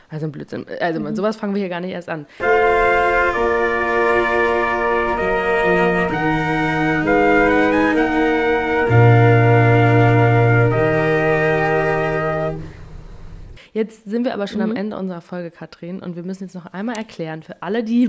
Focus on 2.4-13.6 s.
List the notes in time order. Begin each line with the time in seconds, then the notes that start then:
2.40 A3 F4 C5 F5
3.32 A#3 A#4 D5
5.16 F#3 A#3 D#5
5.62 F3
6.09 D#3 D#4 F#5
7.02 G#3 B4 F5
7.49 F#5
7.71 G#5
7.93 A#3 A#4 F#5
8.88 A#2 D4 F5
10.70 D#3 G4 D#5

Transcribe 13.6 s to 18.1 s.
Jetzt sind wir aber schon mhm. am Ende unserer Folge, Katrin, und wir müssen jetzt noch einmal erklären für alle, die